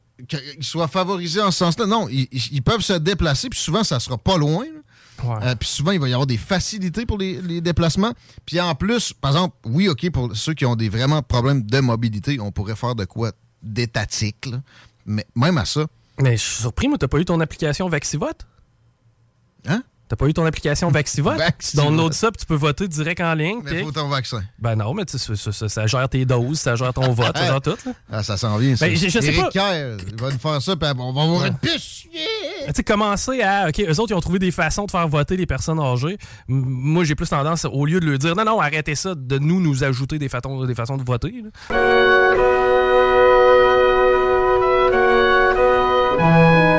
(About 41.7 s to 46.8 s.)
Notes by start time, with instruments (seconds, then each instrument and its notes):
41.70 double bass A#3, horn F#4, flute C#5, oboe F#5
42.35 double bass B3, flute B4, oboe D#5
44.60 oboe E5
44.90 double bass A#3, flute C#5, oboe F#5
45.54 double bass B3, flute B4, oboe D#5
46.17 double bass E3, horn E4, oboe G#5
46.54 horn D#4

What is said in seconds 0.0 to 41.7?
qu'ils soient favorisés en ce sens-là, non, ils, peuvent se déplacer, puis souvent, ça sera pas loin. Euh, puis souvent, il va y avoir des facilités pour les, les déplacements. Puis en plus, par exemple, oui, OK, pour ceux qui ont des vraiment problèmes de mobilité, on pourrait faire de quoi d'étatique. là. Mais même à ça. Mais je suis surpris, moi, t'as pas eu ton application Vaxivote? Hein? T'as pas eu ton application Vaxivote? Download ça, puis tu peux voter direct en ligne. Mais puis- faut ton vaccin. Ben non, mais tu sais, ça, ça- ça gère tes doses, ça gère ton vote, ça gère tout. Là. Ah, ça s'en vient, ça. Ben, je- je sais pas. Kerr, il va nous faire ça, puis on va avoir une piche. Tu sais, commencer à. OK, eux autres, ils ont trouvé des façons de faire voter les personnes âgées. M- Moi, j'ai plus tendance, au lieu de leur dire non, non, arrêtez ça, de nous, nous ajouter des façons, des façons de voter.